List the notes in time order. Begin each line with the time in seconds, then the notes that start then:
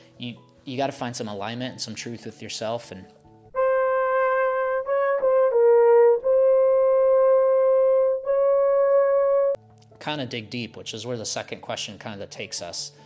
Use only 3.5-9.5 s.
3.54 C5
4.85 C#5
5.20 C5
5.51 A#4
6.22 C5
8.23 C#5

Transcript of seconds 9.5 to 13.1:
kind of dig deep, which is where the second question kind of takes us.